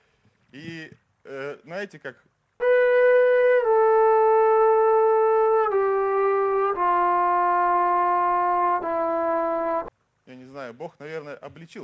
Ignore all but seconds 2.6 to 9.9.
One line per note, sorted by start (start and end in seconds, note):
2.60 3.63 B4
3.63 5.70 A4
5.70 6.74 G4
6.74 8.81 F4
8.81 9.85 E4